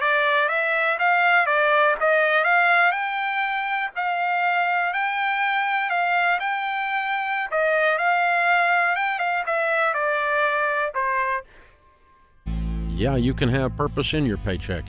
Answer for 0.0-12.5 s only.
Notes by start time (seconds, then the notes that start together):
0.00 D5
0.48 E5
0.99 F5
1.46 D5
2.00 D#5
2.44 F5
2.92 G5
3.96 F5
4.93 G5
5.89 F5
6.39 G5
7.50 D#5
7.98 F5
8.96 G5
9.19 F5
9.46 E5
9.93 D5
10.94 C5